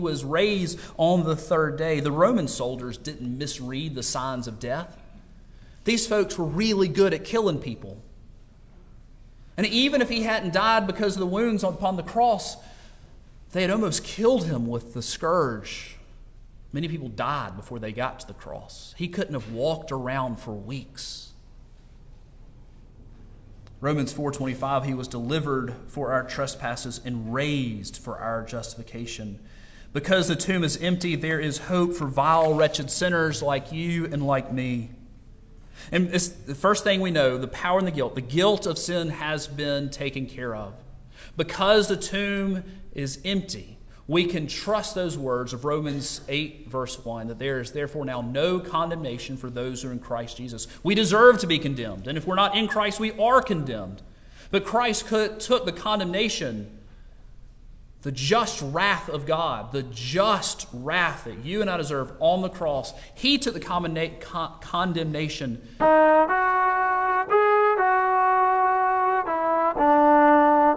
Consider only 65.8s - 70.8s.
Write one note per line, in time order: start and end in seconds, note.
65.80 66.28 D#4
66.28 67.27 F#4
67.30 67.77 G#4
67.77 69.26 F#4
69.26 69.75 E4
69.78 70.77 D4